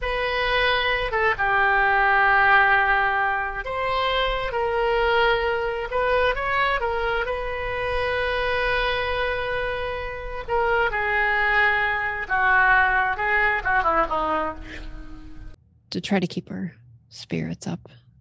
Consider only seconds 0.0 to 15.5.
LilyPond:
\new Staff \with { instrumentName = "oboe" } { \time 4/4 \tempo 4 = 132 b'2~ b'8 a'8 g'4~ | g'1 | c''2 ais'2~ | ais'4 b'4 cis''4 ais'4 |
b'1~ | b'2. ais'4 | gis'2. fis'4~ | fis'4 gis'4 fis'8 e'8 dis'4 | }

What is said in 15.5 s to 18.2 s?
to try to keep our spirits up.